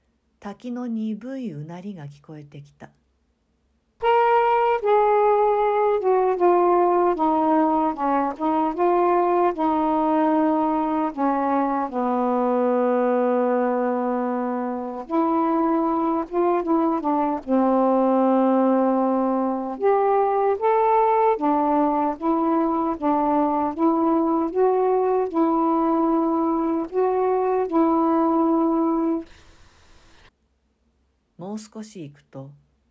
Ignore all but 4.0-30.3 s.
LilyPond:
\new Staff \with { instrumentName = "saxophone" } { \time 4/4 \tempo 4 = 76 ais'4 gis'4. fis'8 f'4 | dis'4 cis'8 dis'8 f'4 dis'4~ | dis'4 cis'4 b2~ | b2 e'4. f'8 |
e'8 d'8 c'2. | g'4 a'4 d'4 e'4 | d'4 e'4 fis'4 e'4~ | e'4 fis'4 e'2 | }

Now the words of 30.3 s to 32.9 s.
もう少し行くと